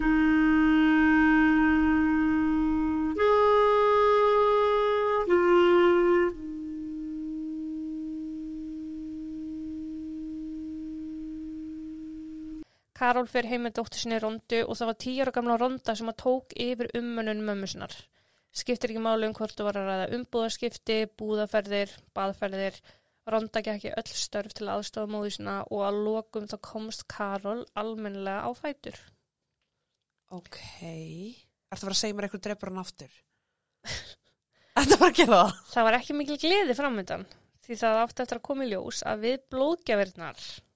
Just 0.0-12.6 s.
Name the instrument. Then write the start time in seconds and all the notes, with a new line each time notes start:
clarinet
0.00 D#4
3.16 G#4
5.26 F4
6.31 D#4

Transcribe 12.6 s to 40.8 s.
Karol fyrir heim með dóttur sinni Rondu og það var tíjar og gamla Ronda sem að tók yfir ummunun mömmu sinnar. Skiptir ekki máli um hvort þú var að ræða umbúðarskipti, búðaferðir, baðferðir. Ronda gekk í öll störf til aðstofa móðu sinna og að lokum þá komst Karol almennilega á fætur. Ok. Ertu að fara að segja mér eitthvað dreipur hann aftur? Fara að gera það? Það var ekki mikil gleði framöndan því það átti eftir að koma í ljós að við blóðgjafirnar